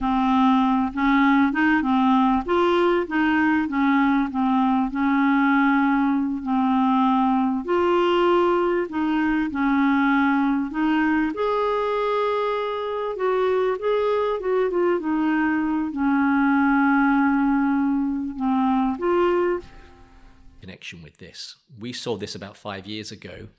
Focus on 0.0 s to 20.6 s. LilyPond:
\new Staff \with { instrumentName = "clarinet" } { \time 4/4 \tempo 4 = 98 c'4. cis'4 dis'8 c'4 | f'4 dis'4 cis'4 c'4 | cis'2~ cis'8 c'4.~ | c'8 f'2 dis'4 cis'8~ |
cis'4. dis'4 gis'4.~ | gis'4. fis'4 gis'4 fis'8 | f'8 dis'4. cis'2~ | cis'2 c'4 f'4 | }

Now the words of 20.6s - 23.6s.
connection with this. We saw this about five years ago